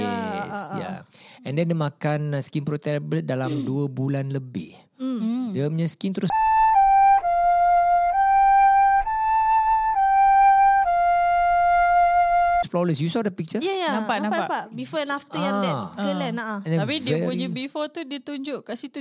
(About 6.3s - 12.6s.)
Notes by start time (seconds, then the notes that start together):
6.30 A5
6.74 G5
7.22 F5
8.11 G5
9.04 A5
9.94 G5
10.85 F5